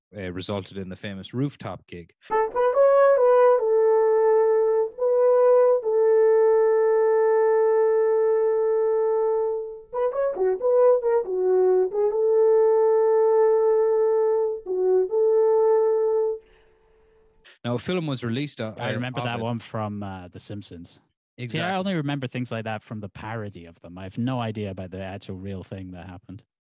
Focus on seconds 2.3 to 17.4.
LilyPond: \new Staff \with { instrumentName = "horn" } { \time 4/4 \tempo 4 = 136 a'8 b'8 cis''4 b'4 a'4~ | a'2 b'2 | a'1~ | a'1~ |
a'4~ a'16 b'8 cis''8 fis'8 b'4 ais'16~ | ais'16 fis'4. gis'8 a'4.~ a'16~ | a'1 | fis'4 a'2. | }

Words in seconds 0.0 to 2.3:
Uh, resulted in the famous rooftop gig.